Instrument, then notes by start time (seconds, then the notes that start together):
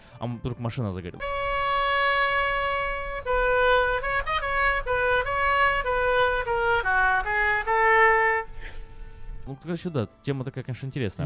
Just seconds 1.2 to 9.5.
oboe
1.20 C#5
3.25 B4
4.02 C#5
4.25 D#5
4.41 C#5
4.85 B4
5.24 C#5
5.84 B4
6.46 A#4
6.83 F#4
7.24 G#4
7.65 A4